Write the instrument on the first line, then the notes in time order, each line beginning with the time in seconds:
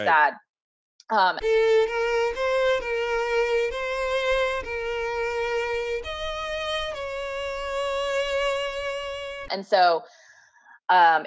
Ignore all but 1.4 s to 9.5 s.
violin
1.42 A4
1.87 A#4
2.35 C5
2.80 A#4
3.70 C5
4.63 A#4
6.04 D#5
6.93 C#5